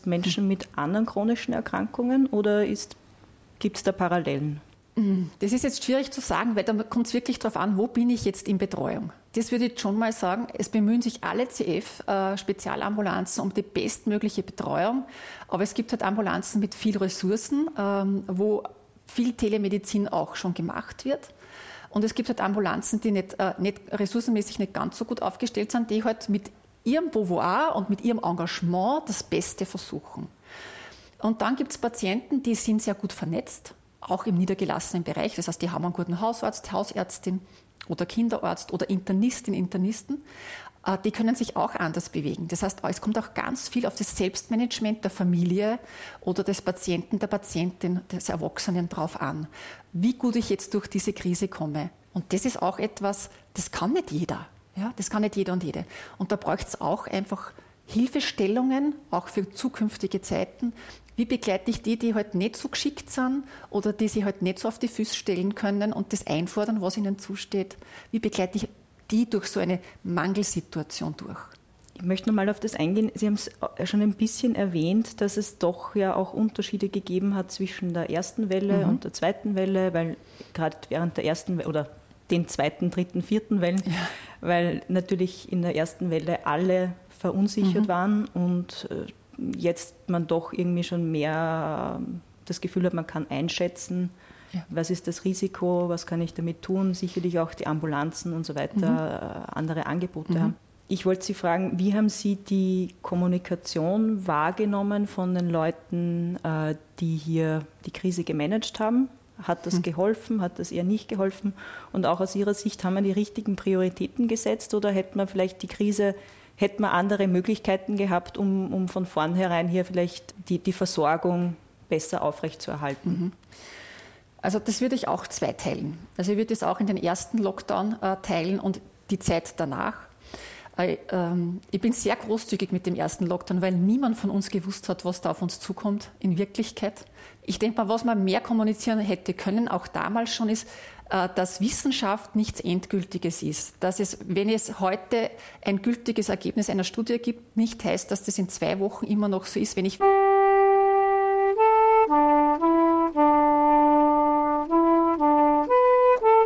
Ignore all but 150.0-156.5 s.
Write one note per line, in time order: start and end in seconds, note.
150.00 151.55 G4
151.55 152.06 A4
152.06 152.58 D4
152.58 153.09 E4
153.12 154.67 D4
154.67 155.16 E4
155.16 155.67 D4
155.67 156.19 B4
156.20 156.46 A4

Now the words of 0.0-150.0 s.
Menschen mit anderen chronischen Erkrankungen oder gibt es da Parallelen? Das ist jetzt schwierig zu sagen, weil da kommt es wirklich darauf an, wo bin ich jetzt in Betreuung. Das würde ich schon mal sagen. Es bemühen sich alle CF-Spezialambulanzen äh, um die bestmögliche Betreuung. Aber es gibt halt Ambulanzen mit viel Ressourcen, ähm, wo viel Telemedizin auch schon gemacht wird. Und es gibt halt Ambulanzen, die nicht, äh, nicht ressourcenmäßig nicht ganz so gut aufgestellt sind, die halt mit ihrem Beauvoir und mit ihrem Engagement das Beste versuchen. Und dann gibt es Patienten, die sind sehr gut vernetzt, auch im niedergelassenen Bereich. Das heißt, die haben einen guten Hausarzt, Hausärztin oder Kinderarzt oder Internistin, Internisten. Äh, die können sich auch anders bewegen. Das heißt, es kommt auch ganz viel auf das Selbstmanagement der Familie oder des Patienten, der Patientin, des Erwachsenen drauf an. Wie gut ich jetzt durch diese Krise komme. Und das ist auch etwas, das kann nicht jeder. Ja, das kann nicht jeder und jede. Und da braucht es auch einfach Hilfestellungen, auch für zukünftige Zeiten. Wie begleite ich die, die halt nicht so geschickt sind oder die sich halt nicht so auf die Füße stellen können und das einfordern, was ihnen zusteht? Wie begleite ich die durch so eine Mangelsituation durch? Ich möchte nochmal auf das eingehen. Sie haben es schon ein bisschen erwähnt, dass es doch ja auch Unterschiede gegeben hat zwischen der ersten Welle mhm. und der zweiten Welle, weil gerade während der ersten oder den zweiten, dritten, vierten Wellen, ja. weil natürlich in der ersten Welle alle verunsichert mhm. waren und äh, jetzt man doch irgendwie schon mehr ähm, das Gefühl hat, man kann einschätzen, ja. was ist das Risiko, was kann ich damit tun, sicherlich auch die Ambulanzen und so weiter mhm. Äh, andere Angebote mhm. haben. Ich wollte Sie fragen, wie haben Sie die Kommunikation wahrgenommen von den Leuten, äh, die hier die Krise gemanagt haben? Hat das hm. geholfen? Hat das eher nicht geholfen? Und auch aus Ihrer Sicht, haben wir die richtigen Prioritäten gesetzt oder hätte man vielleicht die Krise, hätte man andere Möglichkeiten gehabt, um, um von vornherein hier vielleicht die, die Versorgung besser aufrechtzuerhalten? Mhm. Also das würde ich auch zweiteilen. Also ich würde es auch in den ersten Lockdown äh, teilen und die Zeit danach. Äh, ähm, ich bin sehr großzügig mit dem ersten Lockdown, weil niemand von uns gewusst hat, was da auf uns zukommt in Wirklichkeit. Ich denke mal, was man mehr kommunizieren hätte können, auch damals schon, ist, äh, dass Wissenschaft nichts Endgültiges ist. Dass es, wenn es heute ein gültiges Ergebnis einer Studie gibt, nicht heißt, dass das in zwei Wochen immer noch so ist, wenn ich